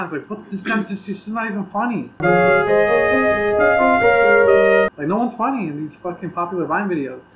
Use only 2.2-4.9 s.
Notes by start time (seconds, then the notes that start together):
2.20 F3 G#4 C#5 F5
2.44 F#3
2.65 G#3 C5 D#5
2.87 A#3 C#5
3.10 C4 D#5
3.31 G#3
3.57 C#4 F5
3.78 C4 F4
4.00 A#3 A#4 C#5
4.22 G#3
4.44 G3 D#5